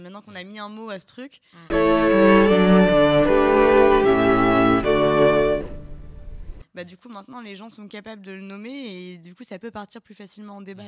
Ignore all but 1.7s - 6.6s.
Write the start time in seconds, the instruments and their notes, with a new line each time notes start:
1.70 cello A3, viola E4, violin A4 C#5
2.11 cello G3
2.47 cello F#3, viola D4, violin D5
2.89 cello D3
3.25 cello A3, violin G4 B4
4.04 cello A2, viola C#4, violin E5
4.82 cello D3, viola A3, violin F#4 D5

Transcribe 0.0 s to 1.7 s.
Maintenant qu'on a mis un mot à ce truc, Mm.